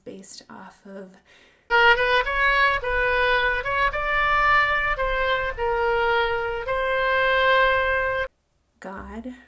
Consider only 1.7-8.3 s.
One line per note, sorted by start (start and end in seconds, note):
1.70 1.96 A#4
1.96 2.23 B4
2.25 2.80 C#5
2.82 3.63 B4
3.63 3.91 C#5
3.92 4.97 D5
4.97 5.52 C5
5.57 6.66 A#4
6.66 8.27 C5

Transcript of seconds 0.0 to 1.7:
based off of